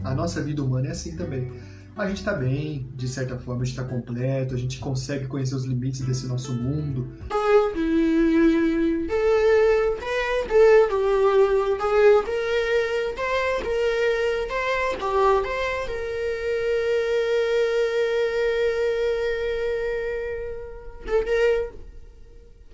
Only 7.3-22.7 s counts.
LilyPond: \new Staff \with { instrumentName = "viola" } { \time 4/4 \tempo 4 = 133 gis'4 e'2. | a'2 b'4 a'4 | g'2 gis'4 ais'4~ | ais'4 c''4 ais'2 |
c''4 g'4 c''4 ais'4~ | ais'1~ | ais'1~ | ais'2~ ais'8 a'8 ais'4 | }